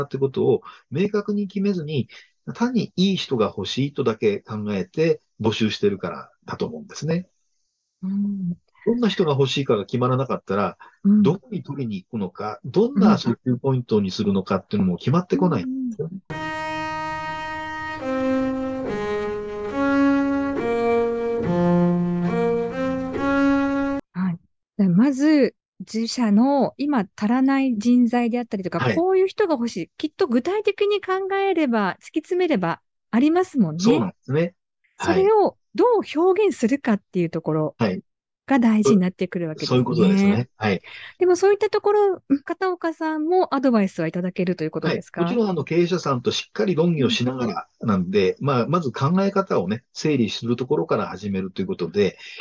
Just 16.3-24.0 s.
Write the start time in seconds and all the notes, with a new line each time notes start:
16.30 D#4
17.99 C4
18.88 G#3
19.71 C#4
20.59 A#3
21.45 F3
22.28 A#3
22.71 C4
23.16 C#4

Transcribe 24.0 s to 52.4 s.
はい。まず、自社の今足らない人材であったりとか、はい、こういう人が欲しい。きっと具体的に考えれば、突き詰めればありますもんね。そうなんですね。それをどう表現するかっていうところが大事になってくるわけですね。そういうことですね。はい。でもそういったところ、片岡さんもアドバイスはいただけるということですか、はい、もちろんあの経営者さんとしっかり論議をしながらなんで、まあ、まず考え方をね、整理するところから始めるということで、